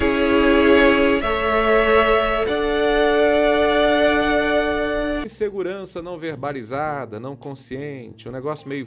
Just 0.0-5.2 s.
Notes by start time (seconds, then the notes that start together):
0.00 C#4 E4 G#4 C#5
1.21 A3 A4 C#5 E5
2.47 D4 D5 F#5